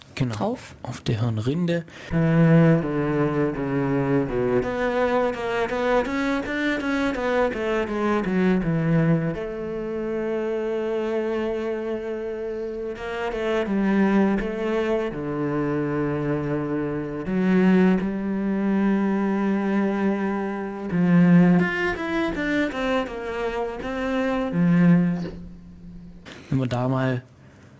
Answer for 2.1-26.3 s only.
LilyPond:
\new Staff \with { instrumentName = "cello" } { \time 4/4 \tempo 4 = 83 e4 d4 cis4 b,8 b8~ | b8 ais8 b8 cis'8 d'8 cis'8 b8 a8 | gis8 fis8 e4 a2~ | a2. ais8 a8 |
g4 a4 d2~ | d4 fis4 g2~ | g2 f4 f'8 e'8 | d'8 c'8 ais4 c'4 f4 | }